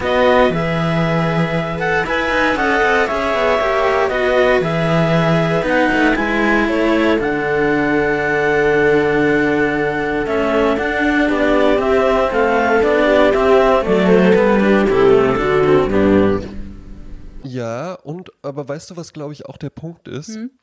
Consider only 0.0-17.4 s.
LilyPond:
<<
  \new Staff \with { instrumentName = "clarinet" } { \time 4/4 \tempo 4 = 117 dis''4 e''2~ e''8 fis''8 | gis''4 fis''4 e''2 | dis''4 e''2 fis''4 | gis''4 cis''4 fis''2~ |
fis''1 | e''4 fis''4 d''4 e''4 | f''4 d''4 e''4 d''8 c''8 | b'4 a'2 g'4 | }
  \new Staff \with { instrumentName = "viola" } { \time 4/4 b'1 | e''4 dis''4 cis''2 | b'1~ | b'4 a'2.~ |
a'1~ | a'2 g'2 | a'4. g'4. a'4~ | a'8 g'4. fis'4 d'4 | }
  \new Staff \with { instrumentName = "cello" } { \time 4/4 fis'4 gis'2~ gis'8 a'8 | b'4 a'4 gis'4 g'4 | fis'4 gis'2 dis'4 | e'2 d'2~ |
d'1 | cis'4 d'2 c'4~ | c'4 d'4 c'4 a4 | b8 d'8 e'8 a8 d'8 c'8 b4 | }
  \new Staff \with { instrumentName = "cello" } { \time 4/4 b4 e2. | e'8 dis'8 cis'8 c'8 cis'8 b8 ais4 | b4 e2 b8 a8 | gis4 a4 d2~ |
d1 | a4 d'4 b4 c'4 | a4 b4 c'4 fis4 | g4 c4 d4 g,4 | }
>>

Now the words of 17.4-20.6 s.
Ja, und aber weißt du, was glaube ich auch der Punkt ist?